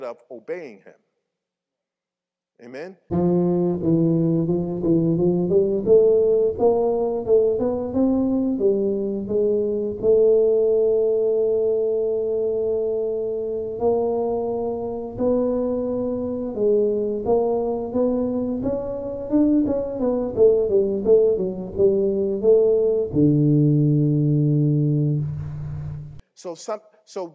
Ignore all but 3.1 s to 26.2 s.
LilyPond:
\new Staff \with { instrumentName = "tuba" } { \time 4/4 \tempo 4 = 87 f4 e4 f8 e8 f8 g8 | a4 ais4 a8 b8 c'4 | g4 gis4 a2~ | a2.~ a8 ais8~ |
ais4. b2 gis8~ | gis8 ais4 b4 cis'4 d'8 | cis'8 b8 a8 g8 a8 fis8 g4 | a4 d2. | }